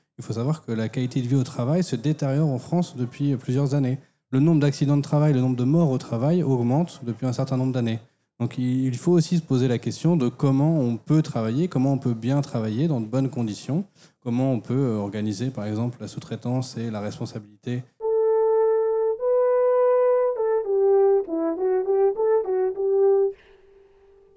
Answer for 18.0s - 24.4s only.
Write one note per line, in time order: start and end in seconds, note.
18.00 19.18 A4
19.18 20.36 B4
20.36 20.64 A4
20.64 21.23 G4
21.27 21.56 E4
21.56 21.85 F#4
21.85 22.14 G4
22.15 22.44 A4
22.44 22.74 F#4
22.74 23.34 G4